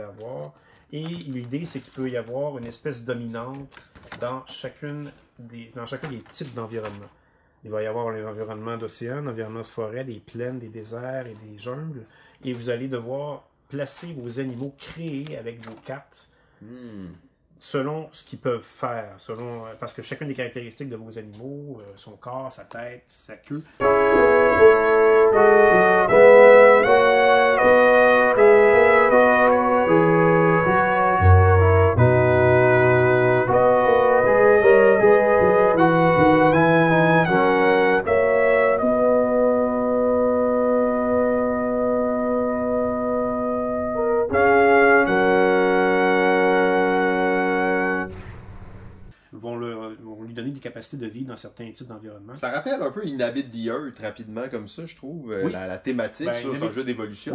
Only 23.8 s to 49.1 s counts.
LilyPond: <<
  \new Staff \with { instrumentName = "trumpet" } { \time 4/4 \tempo 4 = 79 cis''2 dis''4 e''4 | fis''4 dis''4 e''4 dis''8 cis''8~ | cis''2~ cis''8. b'4~ b'16~ | b'8. dis''2. fis''16~ |
fis''8. gis''4 fis''4 e''4 dis''16~ | dis''1~ | dis''2. f''4 | fis''1 | }
  \new Staff \with { instrumentName = "horn" } { \time 4/4 gis'4 a'2 b'4 | cis''4 b'2.~ | b'4.~ b'16 ais'4 fis'4~ fis'16~ | fis'8. b'4. cis''8 b'4~ b'16~ |
b'4.~ b'16 ais'4 cis''4 b'16~ | b'1~ | b'2~ b'8 ais'8 gis'4 | ais'1 | }
  \new Staff \with { instrumentName = "trombone" } { \time 4/4 e'2 fis'4 b4 | fis'2 gis'4 fis'4 | gis'4 fis'4~ fis'16 e'8 dis'4~ dis'16~ | dis'8. fis'4 gis'8 ais'8 gis'4 fis'16~ |
fis'8. e'8 dis'8 cis'4 fis'4~ fis'16~ | fis'1~ | fis'2. cis'4~ | cis'1 | }
  \new Staff \with { instrumentName = "tuba" } { \time 4/4 cis'8 b8 a4 gis8 fis8 gis4 | ais4 b4 gis8 ais8 b4 | e4 fis8. fis,4 b,4~ b,16~ | b,8. b8 ais8 gis8 g8 gis8 fis8 e16~ |
e16 dis8 e4 fis4 ais4 b16~ | b1~ | b2. cis'4 | fis1 | }
>>